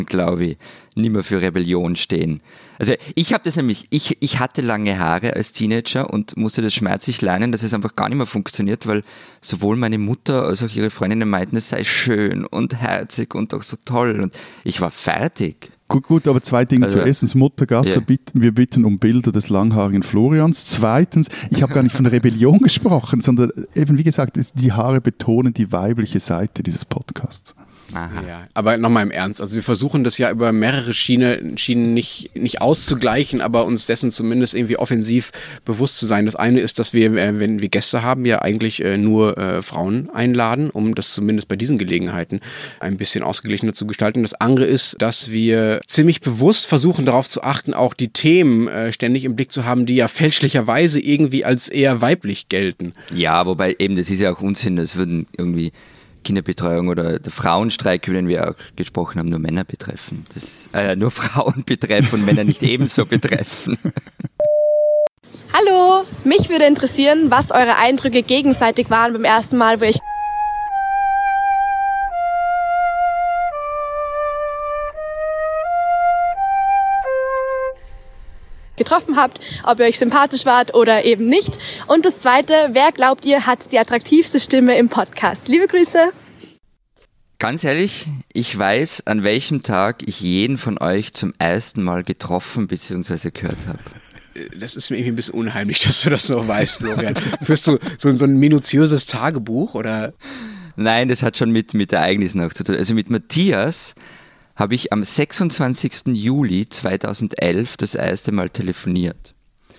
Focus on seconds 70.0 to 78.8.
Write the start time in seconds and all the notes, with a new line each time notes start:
70.00 G#5
70.68 G5
72.10 F5
73.50 D5
74.93 D#5
75.63 F5
76.34 G5
77.04 C5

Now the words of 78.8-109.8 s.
getroffen habt, ob ihr euch sympathisch wart oder eben nicht. Und das Zweite, wer glaubt ihr hat die attraktivste Stimme im Podcast? Liebe Grüße. Ganz ehrlich, ich weiß, an welchem Tag ich jeden von euch zum ersten Mal getroffen bzw. gehört habe das ist mir irgendwie ein bisschen unheimlich, dass du das noch weißt, Florian. Führst du so, so ein minutiöses Tagebuch oder? Nein, das hat schon mit, mit Ereignissen auch zu tun. Also mit Matthias habe ich am 26. Juli 2011 das erste Mal telefoniert.